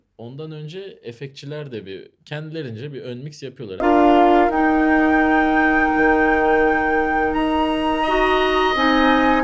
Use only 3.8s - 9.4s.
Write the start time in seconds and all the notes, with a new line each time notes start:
3.80 D4 F4 A#4 F5
4.48 D#4 G5
5.95 D#3
7.32 D#4 A#5
8.02 F#4 D#5
8.74 C4 D#4 G#5